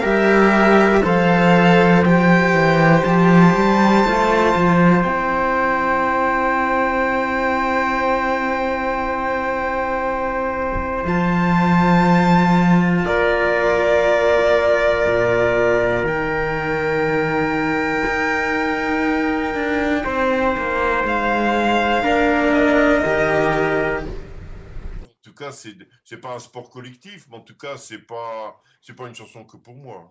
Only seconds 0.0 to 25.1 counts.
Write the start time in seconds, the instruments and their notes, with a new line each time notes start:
0.00 cello G3 G4, trumpet A#4, violin E5
1.02 cello F3 A4, trumpet C5, violin F5
2.04 cello G4, violin G5
2.52 cello E3
3.03 cello F3, violin A5
3.54 cello G3
4.04 cello A3 F4
4.54 cello F3
5.02 cello C4 E4, violin G5
11.04 cello F3 F4, violin A5
13.05 cello A#3, trumpet A#4, violin D5
15.06 cello A#2
16.03 cello D#3 D#4, violin G5
18.06 cello D#4
19.54 cello D4
20.04 cello C4, trumpet C5
20.57 cello A#3
21.04 cello G#3, violin F5
22.03 cello A#3 D4, trumpet A#4
22.52 violin D#5
23.05 cello D#3 G4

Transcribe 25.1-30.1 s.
En tout cas, c'est c'est pas un sport collectif, mais en tout cas, c'est pas c'est pas une chanson que pour moi.